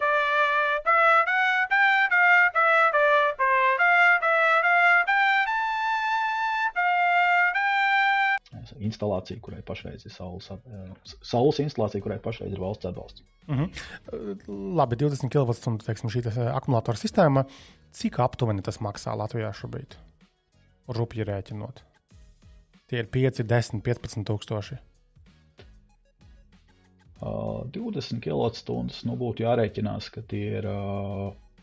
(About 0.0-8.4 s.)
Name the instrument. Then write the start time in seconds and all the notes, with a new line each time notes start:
trumpet
0.00 D5
0.85 E5
1.25 F#5
1.70 G5
2.10 F5
2.53 E5
2.92 D5
3.38 C5
3.78 F5
4.21 E5
4.62 F5
5.06 G5
5.46 A5
6.75 F5
7.54 G5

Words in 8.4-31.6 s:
instalāciju, kurai pašreiz ir saules, saules instalācija, kurai pašreiz ir valsts atbalsts. Uh -huh. Labi, 20 kWh teiksim, šī te akumulātora sistēma. Cik aptuveni tas maksā Latvijā šobrīd? Rupji rēķinot. Tie ir 5, 10, 15 tūkstoši. Uh, 20 kWh nu, būtu jārēķinās, ka tie ir, uh,